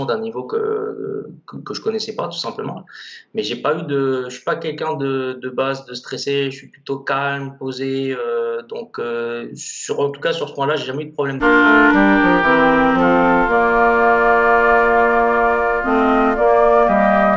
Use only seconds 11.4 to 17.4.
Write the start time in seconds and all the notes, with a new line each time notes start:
11.40 A#3 D4 F4 A#4
11.63 A3
11.93 G3 G4
12.22 F3
12.42 E3 C4
12.93 F3 F4 A4
13.47 A#3 D5
15.83 A3 C4 D#5
16.36 A#3 D5
16.86 G3 G4 D#5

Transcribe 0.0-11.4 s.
d'un niveau que, que, que je connaissais pas, tout simplement. Mais j'ai pas eu de, je suis pas quelqu'un de, de base de stressé. Je suis plutôt calme, posé. Euh, donc, euh, sur, en tout cas, sur ce point-là, j'ai jamais eu de problème